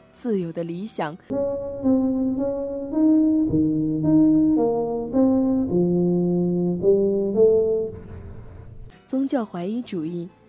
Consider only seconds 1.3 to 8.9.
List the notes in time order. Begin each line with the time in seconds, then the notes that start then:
1.30 C#4
1.83 C4
2.37 C#4
2.92 D#4
3.49 D#3
4.03 D#4
4.56 A#3
5.13 C4
5.69 F3
6.81 G3
7.34 A3